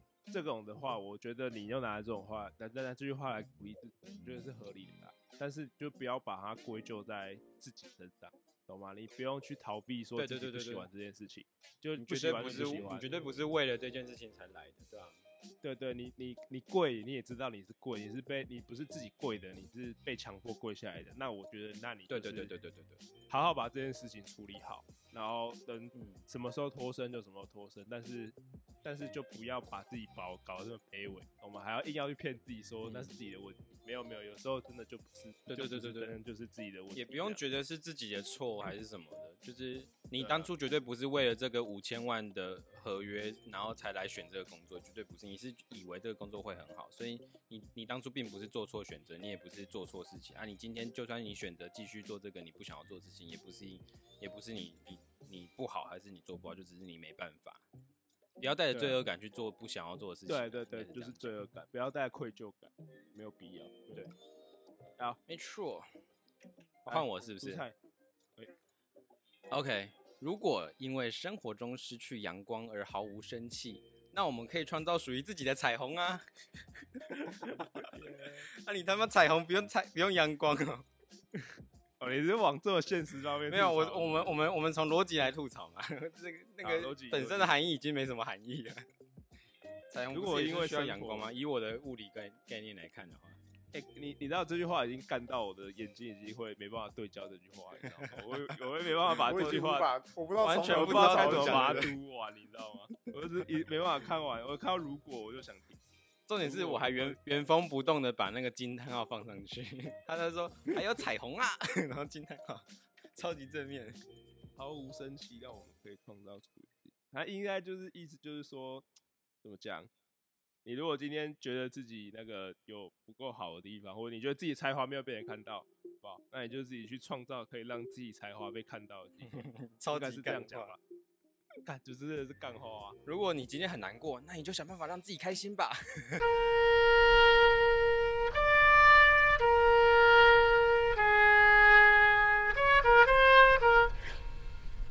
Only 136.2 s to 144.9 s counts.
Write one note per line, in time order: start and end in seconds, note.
136.20 138.31 A#4
138.34 139.39 D5
139.39 140.96 A#4
140.96 142.54 G#4
142.55 142.82 C#5
142.84 143.06 A#4
143.06 143.59 C5
143.61 143.87 A#4